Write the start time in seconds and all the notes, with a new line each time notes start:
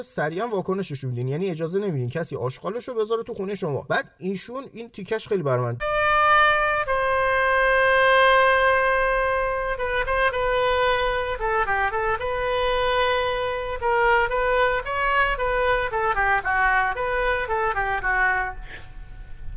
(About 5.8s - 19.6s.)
5.80 D5
6.86 C5
9.78 B4
10.06 C5
10.31 B4
11.39 A4
11.66 G4
11.91 A4
12.19 B4
13.81 A#4
14.29 B4
14.85 C#5
15.37 B4
15.91 A4
16.15 G4
16.44 F#4
16.95 B4
17.48 A4
17.74 G4
18.01 F#4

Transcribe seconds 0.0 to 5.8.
سریعا واکنشش میدین یعنی اجازه نمیدین کسی آشغالشو بذاره تو خونه شما. بعد ایشون این تیکش خیلی بر